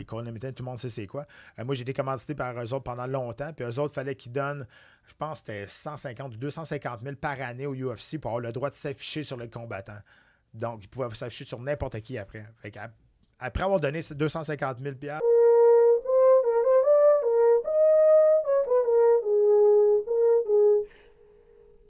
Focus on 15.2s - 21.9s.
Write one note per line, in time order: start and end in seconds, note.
15.20 16.01 A#4
16.04 16.43 C5
16.43 16.63 A#4
16.63 16.83 C5
16.83 17.22 D5
17.22 17.63 A#4
17.64 18.44 D#5
18.44 18.64 C#5
18.66 18.84 B4
18.84 19.22 A#4
19.22 20.02 G#4
20.06 20.45 A#4
20.45 20.85 G#4